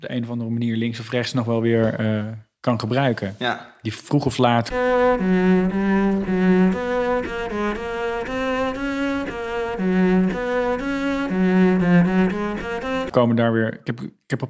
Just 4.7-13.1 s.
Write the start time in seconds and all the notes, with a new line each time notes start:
4.70 B3
5.19 F#3
5.71 G3
6.26 F#3
6.72 B3
7.25 A#3
7.50 G#3
7.75 A#3
8.26 C4
8.75 C#4
9.29 A#3
9.78 F#3
10.33 B3
10.79 C#4
11.29 F#3
11.80 F3
12.05 F#3
12.30 G#3
12.61 A#3
12.82 C4